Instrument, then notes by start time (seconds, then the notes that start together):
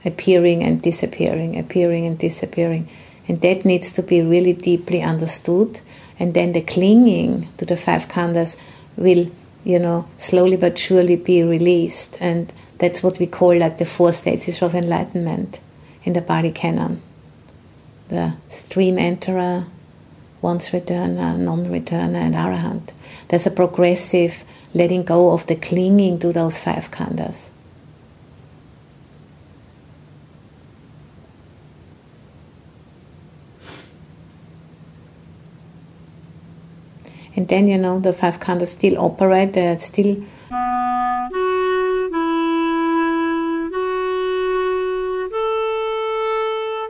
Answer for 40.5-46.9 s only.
clarinet
40.50 B3
41.30 F#4
42.10 E4
43.70 F#4
45.30 A4